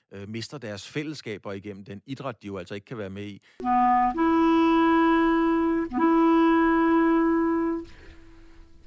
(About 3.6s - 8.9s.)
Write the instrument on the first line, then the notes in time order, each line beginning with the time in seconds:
clarinet
3.60 B3
4.14 E4
5.90 B3
5.98 E4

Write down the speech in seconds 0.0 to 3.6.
øh, mister deres fællesskaber igennem den idræt, de jo altså ikke kan være med i.